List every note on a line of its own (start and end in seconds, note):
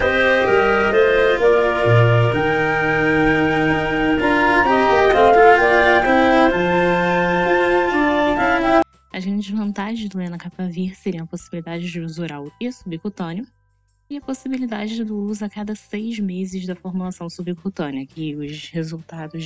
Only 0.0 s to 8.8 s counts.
0.00 0.45 C4
0.00 0.91 G4
0.00 0.46 C5
0.00 1.40 D#5
0.46 0.90 G3
0.46 0.92 A#4
0.90 1.37 A3
0.90 2.31 F4
0.90 1.39 C5
1.39 1.84 A#3
1.39 4.65 A#4
1.39 2.33 D5
1.84 2.31 A#2
2.32 3.69 D#3
2.32 4.18 D#4
2.32 4.19 G5
3.69 4.16 D#4
4.19 4.63 D4
4.19 4.66 F4
4.19 5.00 A#5
4.63 4.86 C4
4.63 5.12 G4
4.63 5.34 D#5
4.89 5.12 A#3
5.00 5.11 G5
5.13 5.57 A3
5.13 5.34 C4
5.13 5.56 F5
5.34 6.03 F4
5.34 5.57 A4
5.56 6.04 A#3
5.56 6.03 D5
5.56 6.49 G5
6.03 6.52 C4
6.03 6.50 E4
6.03 7.89 C5
6.50 7.44 F3
6.50 8.36 F4
6.50 8.61 A5
7.44 7.91 F4
7.91 8.37 D4
7.91 8.36 D5
8.36 8.82 C#4
8.36 8.82 E4
8.36 8.60 F5
8.61 8.82 E5
8.61 8.82 G5